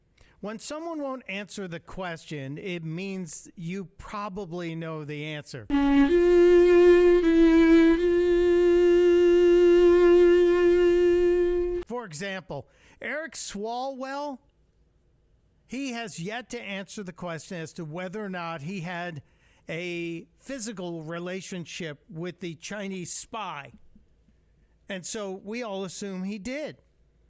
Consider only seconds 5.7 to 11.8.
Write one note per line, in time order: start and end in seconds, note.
5.70 6.08 C#4
6.08 7.22 F4
7.22 7.98 E4
7.98 11.82 F4